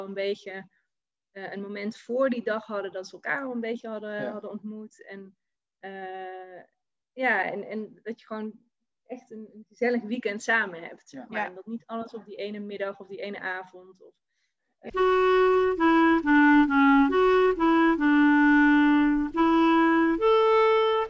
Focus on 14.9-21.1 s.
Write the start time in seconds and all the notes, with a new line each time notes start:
14.93 F#4
15.76 E4
16.23 D4
16.67 C#4
17.09 F#4
17.56 E4
17.97 D4
19.34 E4
20.18 A4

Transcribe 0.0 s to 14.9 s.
een beetje een moment voor die dag hadden. Dat ze elkaar al een beetje hadden, ja. hadden ontmoet. En ja, en, en dat je gewoon echt een, een gezellig weekend samen hebt. Ja. Maar. En dat niet alles op die ene middag of die ene avond. Of, ja,